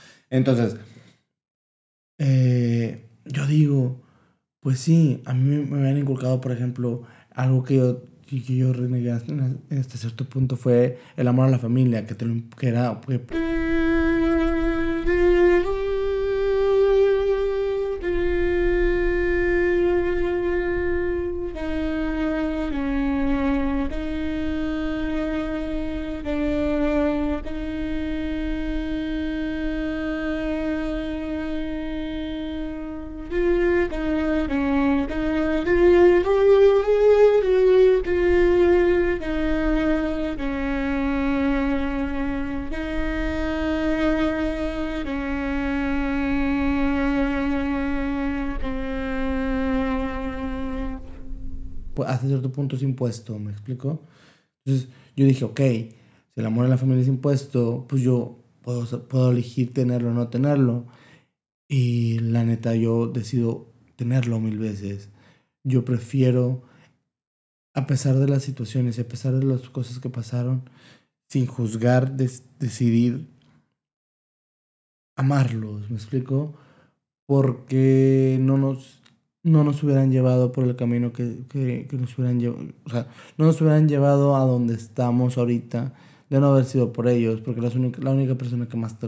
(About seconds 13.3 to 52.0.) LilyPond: \new Staff \with { instrumentName = "viola" } { \time 4/4 \tempo 4 = 51 e'4. f'8 g'2 | f'2. dis'4 | cis'4 dis'2 d'4 | dis'1~ |
dis'4 f'8 dis'8 cis'8 dis'8 f'8 g'8 | gis'8 fis'8 f'4 dis'4 cis'4~ | cis'4 dis'2 cis'4~ | cis'2 c'2 | }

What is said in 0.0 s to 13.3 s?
Entonces, eh, yo digo, pues sí, a mí me habían inculcado, por ejemplo, algo que yo que yo renegué hasta cierto punto fue el amor a la familia, que, te lo, que era, que